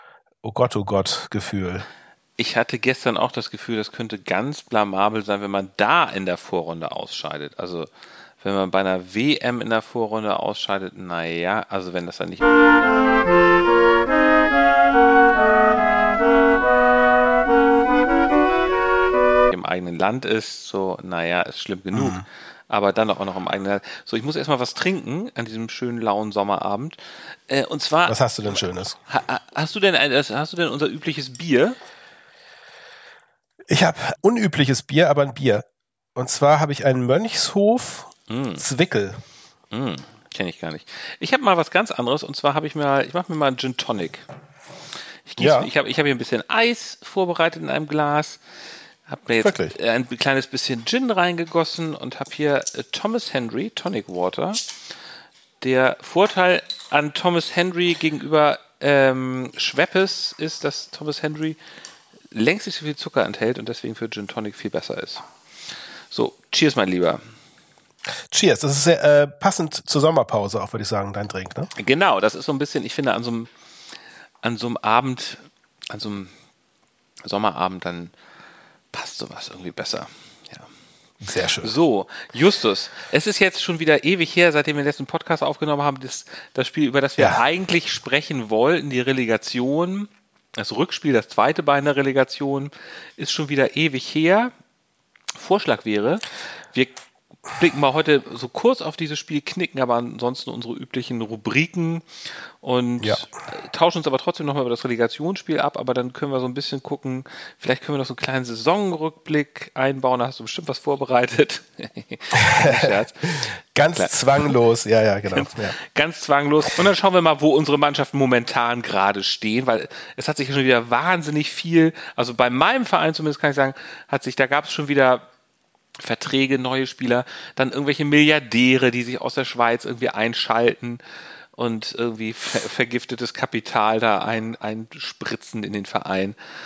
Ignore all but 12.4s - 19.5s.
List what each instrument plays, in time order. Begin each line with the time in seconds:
12.40 bassoon A#3, clarinet D4, oboe F4, flute A#4
12.81 bassoon A3, clarinet C4, flute C5
13.03 oboe G4
13.24 bassoon F3, clarinet F4, oboe A4
13.63 bassoon A#3, oboe A#4, flute C#5
14.05 bassoon C4, clarinet D#4, oboe G#4, flute D#5
14.49 bassoon C#4, clarinet C#4, flute F5
14.91 bassoon A#3, oboe F#4, flute F#5
15.34 bassoon A3, clarinet B3, flute D#5
15.75 bassoon G#3, oboe G#4, flute E5
16.18 bassoon A#3, clarinet C#4, oboe F#4
16.59 bassoon B3, clarinet B3, flute D#5
17.24 flute E5
17.44 bassoon A#3, clarinet C#4, flute F#5
17.84 bassoon B3, clarinet D4, oboe B4
18.05 bassoon C#4, clarinet E4, oboe A#4
18.28 bassoon D4, clarinet F#4, oboe B4
18.48 bassoon E4
18.66 bassoon F#4, oboe A#4, flute C#5
19.11 bassoon B3, oboe B4, flute D5